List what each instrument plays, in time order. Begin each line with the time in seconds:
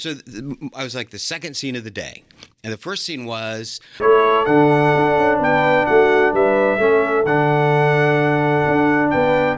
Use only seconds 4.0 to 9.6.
4.00 tuba A3, trombone E4, horn A4, trumpet C#5
4.45 tuba D3, trombone D4, trumpet F#5
4.95 tuba D4
5.17 tuba C#4
5.39 tuba B3, horn B4, trumpet G5
5.86 tuba A3, horn F#4, trumpet F#5
6.32 tuba G3, horn B4, trumpet E5
6.78 tuba A3, trombone C#4, horn A4
7.24 tuba D3, trombone D4, trumpet F#5
8.67 tuba D4
9.10 tuba B3, horn B4, trumpet G5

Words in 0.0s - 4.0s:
So I was like, the second scene of the day, and the first scene was,